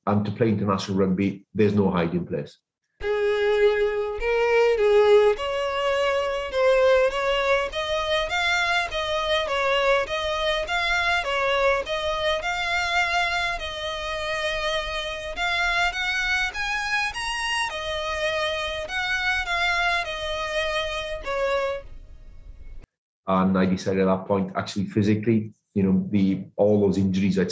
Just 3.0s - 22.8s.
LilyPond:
\new Staff \with { instrumentName = "violin" } { \time 4/4 \tempo 4 = 102 gis'2 ais'4 gis'4 | cis''2 c''4 cis''4 | dis''4 f''4 dis''4 cis''4 | dis''4 f''4 cis''4 dis''4 |
f''2 dis''2~ | dis''4 f''4 fis''4 gis''4 | ais''4 dis''2 fis''4 | f''4 dis''2 cis''4 | }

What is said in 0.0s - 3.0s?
And to play international rugby, there's no hiding place.